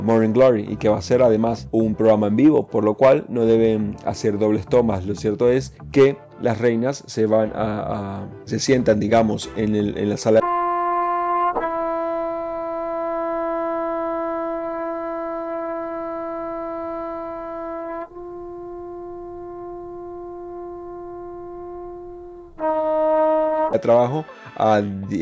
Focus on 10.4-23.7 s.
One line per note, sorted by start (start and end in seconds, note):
10.40 11.53 F4
11.58 18.09 E4
18.09 22.57 F4
22.57 23.71 D#4